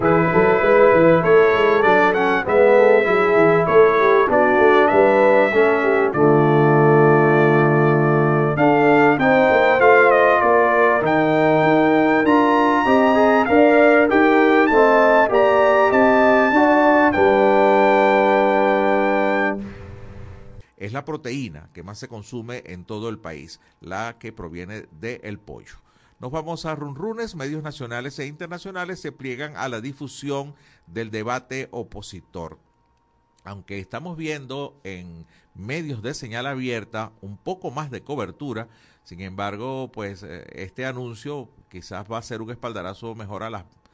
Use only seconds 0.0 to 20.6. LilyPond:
<<
  \new Staff \with { instrumentName = "trumpet" } { \time 4/4 \tempo 4 = 98 b'2 cis''4 d''8 fis''8 | e''2 cis''4 d''4 | e''2 d''2~ | d''2 f''4 g''4 |
f''8 dis''8 d''4 g''2 | ais''2 f''4 g''4 | a''4 ais''4 a''2 | g''1 | }
  \new Staff \with { instrumentName = "horn" } { \time 4/4 gis'8 a'8 b'4 a'2 | b'8 a'8 gis'4 a'8 g'8 fis'4 | b'4 a'8 g'8 f'2~ | f'2 a'4 c''4~ |
c''4 ais'2.~ | ais'4 dis''4 d''4 ais'4 | dis''4 d''4 dis''4 d''4 | b'1 | }
  \new Staff \with { instrumentName = "trombone" } { \time 4/4 e'2. d'8 cis'8 | b4 e'2 d'4~ | d'4 cis'4 a2~ | a2 d'4 dis'4 |
f'2 dis'2 | f'4 g'8 gis'8 ais'4 g'4 | c'4 g'2 fis'4 | d'1 | }
  \new Staff \with { instrumentName = "tuba" } { \time 4/4 e8 fis8 gis8 e8 a8 gis8 fis4 | gis4 fis8 e8 a4 b8 a8 | g4 a4 d2~ | d2 d'4 c'8 ais8 |
a4 ais4 dis4 dis'4 | d'4 c'4 d'4 dis'4 | a4 ais4 c'4 d'4 | g1 | }
>>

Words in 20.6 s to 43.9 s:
Es la proteína que más se consume en todo el país, la que proviene del pollo. Nos vamos a runrunes, medios nacionales e internacionales se pliegan a la difusión del debate opositor. Aunque estamos viendo en medios de señal abierta un poco más de cobertura, sin embargo, pues eh, este anuncio quizás va a ser un espaldarazo mejor a,